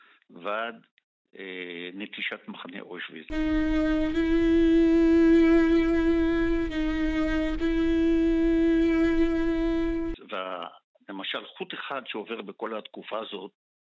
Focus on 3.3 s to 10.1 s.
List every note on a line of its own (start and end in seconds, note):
3.30 4.13 D#4
4.13 6.70 E4
6.70 7.55 D#4
7.60 10.14 E4